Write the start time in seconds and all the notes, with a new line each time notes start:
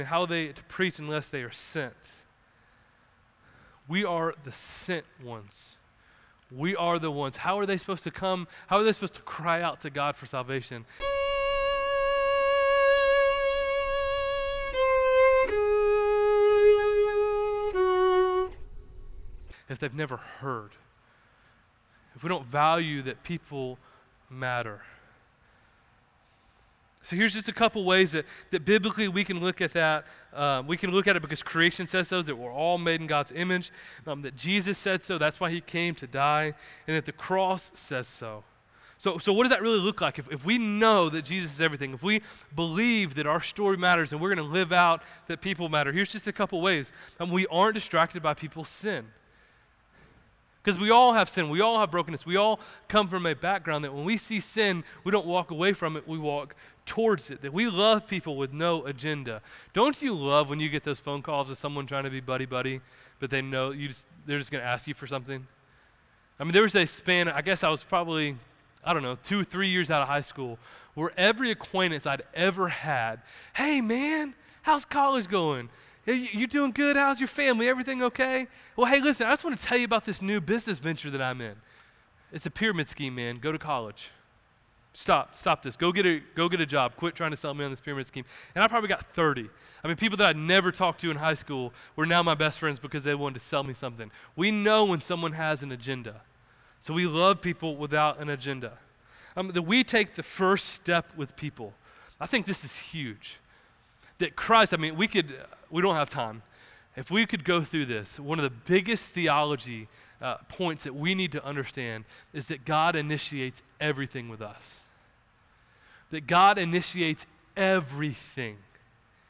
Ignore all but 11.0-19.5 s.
11.00 C#5
14.73 C5
15.49 G#4
17.72 F#4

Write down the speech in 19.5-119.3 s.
if they've never heard? If we don't value that people matter. So here's just a couple ways that, that biblically we can look at that. Um, we can look at it because creation says so, that we're all made in God's image, um, that Jesus said so, that's why he came to die, and that the cross says so. So, so what does that really look like? If, if we know that Jesus is everything, if we believe that our story matters and we're going to live out that people matter, here's just a couple ways. Um, we aren't distracted by people's sin. Because we all have sin, we all have brokenness, we all come from a background that when we see sin, we don't walk away from it, we walk towards it. That we love people with no agenda. Don't you love when you get those phone calls of someone trying to be buddy buddy, but they know you just, they're just going to ask you for something? I mean, there was a span, I guess I was probably, I don't know, two, three years out of high school, where every acquaintance I'd ever had, hey man, how's college going? You doing good? How's your family? Everything okay? Well, hey, listen, I just want to tell you about this new business venture that I'm in. It's a pyramid scheme, man. Go to college. Stop, stop this. Go get a go get a job. Quit trying to sell me on this pyramid scheme. And I probably got 30. I mean, people that I'd never talked to in high school were now my best friends because they wanted to sell me something. We know when someone has an agenda. So we love people without an agenda. Um, that we take the first step with people. I think this is huge that Christ, I mean, we could, we don't have time. If we could go through this, one of the biggest theology uh, points that we need to understand is that God initiates everything with us. That God initiates everything.